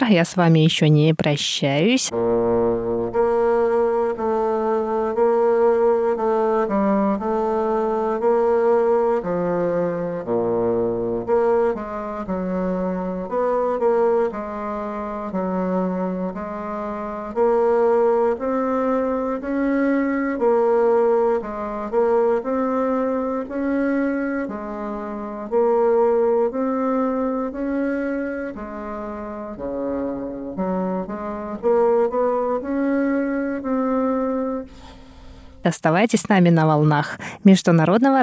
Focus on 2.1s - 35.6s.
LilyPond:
\new Staff \with { instrumentName = "bassoon" } { \time 4/4 \tempo 4 = 59 ais,4 ais4 a4 ais4 | a8 g8 a4 ais4 f4 | ais,4 ais8 gis8 fis4 b8 ais8 | gis4 fis4 gis4 ais4 |
c'4 cis'4 ais4 gis8 ais8 | c'4 cis'4 gis4 ais4 | c'4 cis'4 gis4 cis4 | fis8 gis8 ais8 b8 cis'4 c'4 | }